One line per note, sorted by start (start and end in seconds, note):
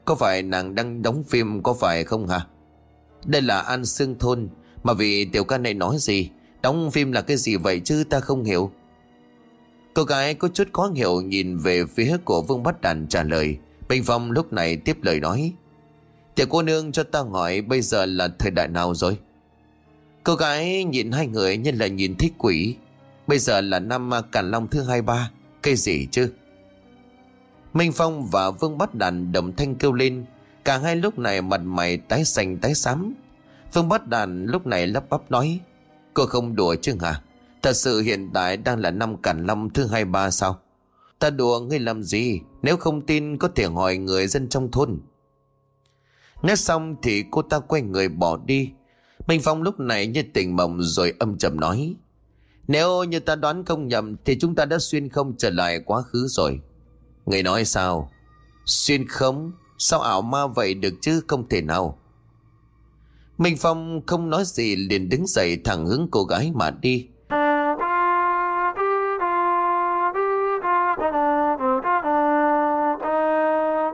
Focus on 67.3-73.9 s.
67.30 67.77 D4
67.79 68.75 F4
68.76 69.20 G4
69.20 70.13 F4
70.13 70.61 G4
70.62 70.98 F4
71.00 71.11 D#4
71.11 71.58 D4
71.58 71.82 C4
71.83 72.03 F4
72.03 72.98 D4
73.03 73.93 D#4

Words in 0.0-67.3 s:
Có phải nàng đang đóng phim, có phải không hả? Đây là An Sương Thôn, mà vì tiểu ca này nói gì? Đóng phim là cái gì vậy chứ? Ta không hiểu. Cô gái có chút khó hiểu nhìn về phía của Vương Bắt Đàn trả lời. Bình Phong lúc này tiếp lời nói. Tiểu cô nương cho ta hỏi bây giờ là thời đại nào rồi? Cô gái nhìn hai người như là nhìn thích quỷ. Bây giờ là năm Càn Long thứ hai ba. Cây gì chứ? Minh Phong và Vương Bắt Đàn đồng thanh kêu lên. Cả hai lúc này mặt mày tái xanh tái xám. Vương Bát Đàn lúc này lắp bắp nói. Cô không đùa chứ hả? Thật sự hiện tại đang là năm cản long thứ hai ba sao? Ta đùa ngươi làm gì? Nếu không tin, có thể hỏi người dân trong thôn. Nói xong thì cô ta quay người bỏ đi. Minh Phong lúc này như tỉnh mộng rồi âm trầm nói, Nếu như ta đoán không nhầm Thì chúng ta đã xuyên không trở lại quá khứ rồi. Người nói sao? Xuyên không? Sao ảo ma vậy được chứ? Không thể nào. Minh Phong không nói gì liền đứng dậy thẳng hướng cô gái mà đi.